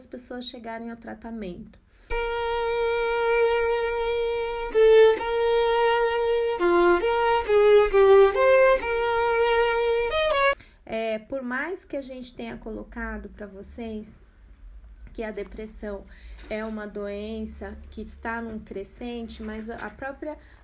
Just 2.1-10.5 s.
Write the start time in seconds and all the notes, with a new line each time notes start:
2.10 A#4
4.72 A4
5.18 A#4
6.59 F4
7.00 A#4
7.47 G#4
7.91 G4
8.34 C5
8.81 A#4
10.10 D#5
10.31 C#5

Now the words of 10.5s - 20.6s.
É, por mais que a gente tenha colocado para vocês que a depressão é uma doença que está num crescente, mas a própria